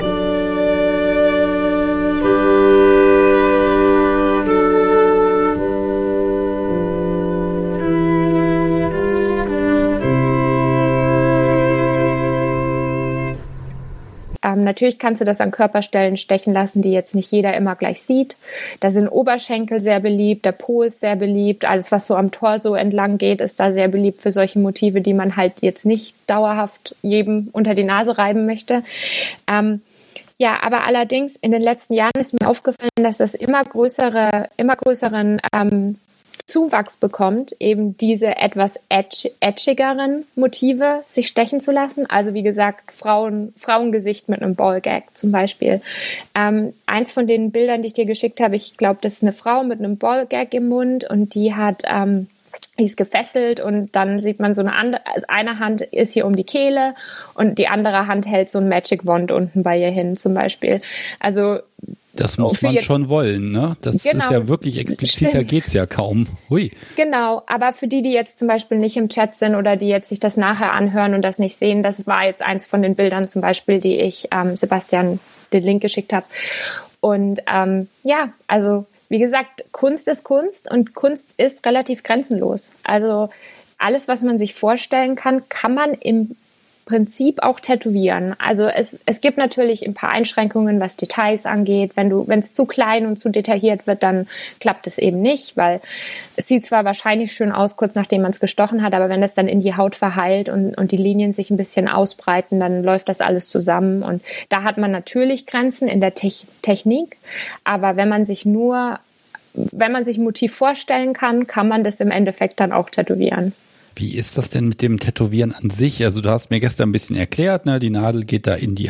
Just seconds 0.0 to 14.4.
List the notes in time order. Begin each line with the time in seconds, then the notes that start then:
0.00 F#3 D4 A4 D5
2.20 G3 G4 B4
4.44 F#3 A4
5.56 G3 G4 B4
6.69 F3
7.79 E3 E4
8.90 G3 F4
9.47 D4
9.99 C3 E4 C5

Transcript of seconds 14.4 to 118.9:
Ähm, natürlich kannst du das an Körperstellen stechen lassen, die jetzt nicht jeder immer gleich sieht. Da sind Oberschenkel sehr beliebt, der Po ist sehr beliebt. Alles, was so am Torso entlang geht, ist da sehr beliebt für solche Motive, die man halt jetzt nicht dauerhaft jedem unter die Nase reiben möchte. Ähm, ja, aber allerdings in den letzten Jahren ist mir aufgefallen, dass das immer größere, immer größeren ähm, Zuwachs bekommt, eben diese etwas edge, edgigeren Motive sich stechen zu lassen. Also wie gesagt, Frauen, Frauengesicht mit einem Ballgag zum Beispiel. Ähm, eins von den Bildern, die ich dir geschickt habe, ich glaube, das ist eine Frau mit einem Ballgag im Mund und die hat ähm, die ist gefesselt und dann sieht man so eine andere, also eine Hand ist hier um die Kehle und die andere Hand hält so ein Magic Wand unten bei ihr hin zum Beispiel. Also das muss man schon wollen, ne? Das genau, ist ja wirklich expliziter stimmt. geht's ja kaum. Hui. Genau, aber für die, die jetzt zum Beispiel nicht im Chat sind oder die jetzt sich das nachher anhören und das nicht sehen, das war jetzt eins von den Bildern zum Beispiel, die ich ähm, Sebastian den Link geschickt habe. Und ähm, ja, also wie gesagt, Kunst ist Kunst und Kunst ist relativ grenzenlos. Also alles, was man sich vorstellen kann, kann man im Prinzip auch tätowieren. Also es, es gibt natürlich ein paar Einschränkungen, was Details angeht. Wenn du, wenn es zu klein und zu detailliert wird, dann klappt es eben nicht, weil es sieht zwar wahrscheinlich schön aus, kurz nachdem man es gestochen hat, aber wenn es dann in die Haut verheilt und, und die Linien sich ein bisschen ausbreiten, dann läuft das alles zusammen. Und da hat man natürlich Grenzen in der Te Technik. Aber wenn man sich nur, wenn man sich ein Motiv vorstellen kann, kann man das im Endeffekt dann auch tätowieren. Wie ist das denn mit dem Tätowieren an sich? Also du hast mir gestern ein bisschen erklärt, ne, die Nadel geht da in die